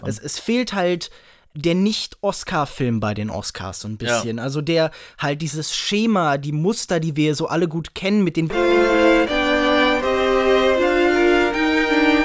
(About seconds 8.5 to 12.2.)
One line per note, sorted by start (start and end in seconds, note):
8.50 9.25 A3
8.50 8.90 F4
8.50 9.26 C5
8.50 9.27 F5
8.90 9.27 E4
9.26 10.03 B3
9.26 10.01 D4
9.26 9.99 D5
9.26 10.02 G5
9.99 10.78 C4
9.99 10.75 G4
9.99 11.11 C5
9.99 10.77 D#5
10.75 11.53 D4
10.75 11.50 F4
10.75 11.53 F5
11.14 12.25 A#4
11.53 11.89 D#4
11.53 12.25 D#4
11.53 12.25 G5
11.89 12.25 D4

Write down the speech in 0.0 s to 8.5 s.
Es, es fehlt halt der Nicht-Oscar-Film bei den Oscars so ein bisschen. Ja. Also der halt dieses Schema, die Muster, die wir so alle gut kennen, mit denen